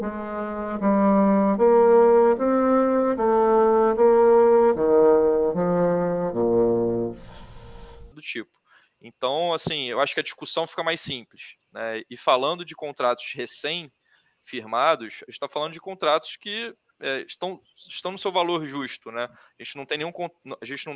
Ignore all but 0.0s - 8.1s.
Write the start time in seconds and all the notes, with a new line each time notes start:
0.00 G#3
0.80 G3
1.57 A#3
2.37 C4
3.17 A3
3.96 A#3
4.75 D#3
5.54 F3
6.32 A#2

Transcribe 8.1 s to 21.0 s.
do tipo. Então, assim, eu acho que a discussão fica mais simples, né? E falando de contratos recém-firmados, a gente está falando de contratos que é, estão, estão no seu valor justo, né? A gente, não tem nenhum, a gente não